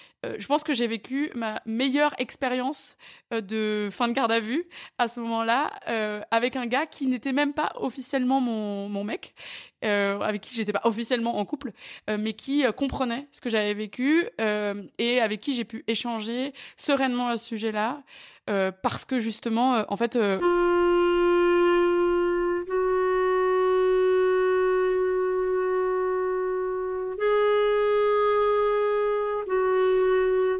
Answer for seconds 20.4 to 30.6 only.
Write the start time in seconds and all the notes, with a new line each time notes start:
20.40 F4
22.66 F#4
27.17 G#4
29.46 F#4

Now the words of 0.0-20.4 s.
euh, je pense que j'ai vécu ma meilleure expérience euh, de fin de garde à vue à ce moment-là euh, avec un gars qui n'était même pas officiellement mon, mon mec, euh, avec qui j'étais pas officiellement en couple, euh, mais qui euh, comprenait ce que j'avais vécu euh, et avec qui j'ai pu échanger sereinement à ce sujet-là euh, parce que justement, en fait,